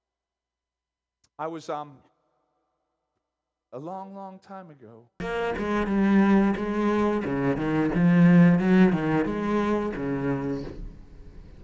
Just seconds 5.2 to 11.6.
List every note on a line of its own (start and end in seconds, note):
5.20 5.54 A#3
5.58 5.86 G#3
5.86 6.54 G3
6.56 7.23 G#3
7.24 7.56 C#3
7.56 7.90 D#3
7.94 8.59 F3
8.59 8.92 F#3
8.92 9.24 D#3
9.24 9.92 G#3
9.96 10.63 C#3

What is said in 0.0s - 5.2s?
I was um a long, long time ago.